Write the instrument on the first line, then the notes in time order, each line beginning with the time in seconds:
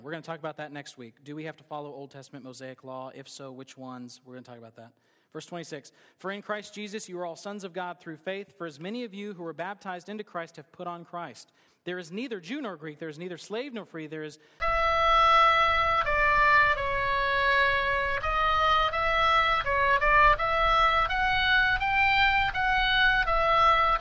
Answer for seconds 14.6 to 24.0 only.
oboe
14.60 E5
16.05 D5
16.76 C#5
18.22 D#5
18.91 E5
19.64 C#5
20.00 D5
20.38 E5
21.09 F#5
21.79 G5
22.53 F#5
23.25 E5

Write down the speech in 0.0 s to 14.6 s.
We're going to talk about that next week. Do we have to follow Old Testament Mosaic law? If so, which ones? We're going to talk about that. Verse 26 For in Christ Jesus you are all sons of God through faith, for as many of you who were baptized into Christ have put on Christ. There is neither Jew nor Greek, there is neither slave nor free, there is,